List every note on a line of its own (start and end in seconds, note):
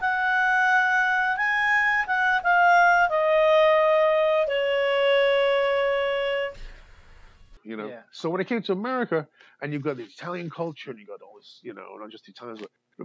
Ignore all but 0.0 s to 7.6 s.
0.00 1.36 F#5
1.36 2.05 G#5
2.06 2.41 F#5
2.43 3.09 F5
3.09 4.47 D#5
4.47 6.54 C#5